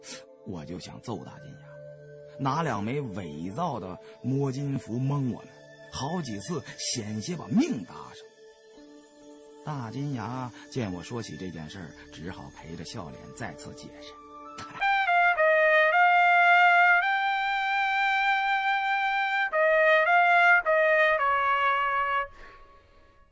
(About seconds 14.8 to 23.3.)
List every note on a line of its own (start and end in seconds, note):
14.80 15.07 G5
15.07 15.34 F5
15.36 15.92 D#5
15.92 17.01 F5
17.01 19.51 G5
19.51 20.05 D#5
20.05 20.61 F5
20.65 21.18 D#5
21.18 22.29 C#5